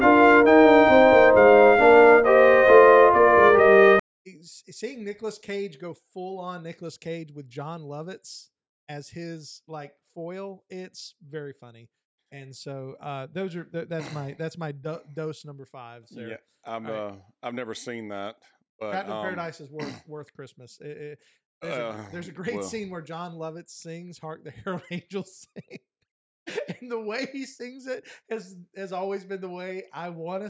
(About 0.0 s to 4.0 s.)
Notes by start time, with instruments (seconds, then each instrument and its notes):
0.00 tuba D4, trombone F4, horn A#4, trumpet F5
0.43 tuba D#4, trombone D#4, trumpet G5
0.63 tuba D4
0.88 tuba C4, horn C5
1.11 tuba A#3
1.34 tuba G#3, trumpet F5
1.78 tuba A#3, trombone D4, horn A#4
2.22 trombone G4, horn C5, trumpet D#5
2.67 tuba A3, trombone F4
3.13 tuba A#3, horn A#4, trumpet D5
3.36 tuba G#3
3.53 tuba G3, trombone G4, trumpet D#5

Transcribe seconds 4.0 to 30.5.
it's- seeing Nicolas Cage go full on Nicolas Cage with Jon Lovitz as his like foil. It's very funny. And so uh those are th- that's my that's my do- dose number five. There. Yeah, I'm. All Uh, I've never seen that, but Trapped in um, Paradise is worth worth Christmas. It- it- there's, a, Uh, there's a great well. scene where Jon Lovitz sings "Hark the Herald Angels Sing," and the way he sings it has has always been the way I want to